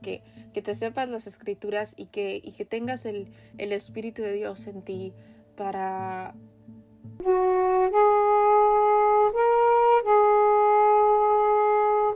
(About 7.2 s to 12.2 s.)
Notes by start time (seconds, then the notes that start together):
7.20 F#4
7.90 G#4
9.32 A#4
10.02 G#4